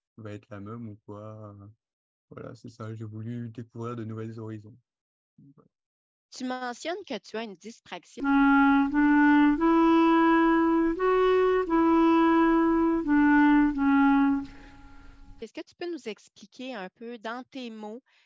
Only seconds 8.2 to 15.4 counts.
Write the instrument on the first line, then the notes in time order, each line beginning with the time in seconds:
clarinet
8.20 C#4
8.89 D4
9.57 E4
10.95 F#4
11.67 E4
13.03 D4
13.72 C#4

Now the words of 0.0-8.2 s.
va être la même ou quoi. Voilà, c'est ça, j'ai voulu découvrir de nouvelles horizons. Tu mentionnes que tu as une dyspraxie.